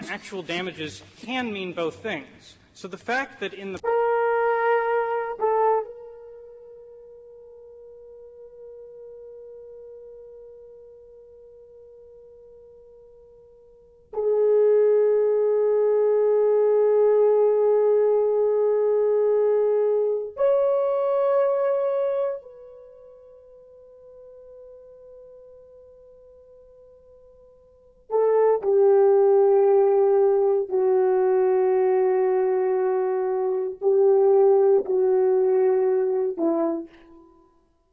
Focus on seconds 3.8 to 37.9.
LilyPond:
\new Staff \with { instrumentName = "horn" } { \time 4/4 \tempo 4 = 58 ais'4. a'8 ais'2~ | ais'1~ | ais'2 gis'2~ | gis'1 |
cis''2 b'2~ | b'2.~ b'8 a'8 | g'2 fis'2~ | fis'4 g'4 fis'4. e'8 | }